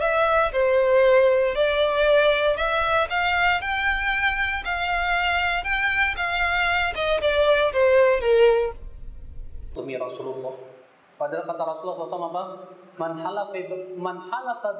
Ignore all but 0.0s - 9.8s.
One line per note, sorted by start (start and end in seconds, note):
0.00 0.51 E5
0.52 1.55 C5
1.55 2.56 D5
2.56 3.08 E5
3.10 3.61 F5
3.61 4.63 G5
4.65 5.64 F5
5.64 6.15 G5
6.16 6.93 F5
6.95 7.20 D#5
7.21 7.72 D5
7.72 8.20 C5
8.20 8.72 A#4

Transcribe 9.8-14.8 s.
demi Rasulullah. Padahal kata Rasulullah SAW apa? Man halafa man halafa